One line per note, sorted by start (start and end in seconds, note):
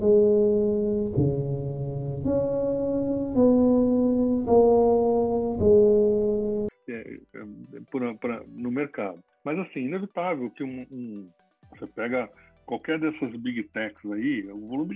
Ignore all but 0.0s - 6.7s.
0.00 1.11 G#3
1.16 2.24 C#3
2.24 3.35 C#4
3.35 4.46 B3
4.46 5.58 A#3
5.60 6.69 G#3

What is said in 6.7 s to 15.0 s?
É, é, pra, no mercado. Mas, assim, inevitável que um, um, você pega qualquer dessas big techs aí, o volume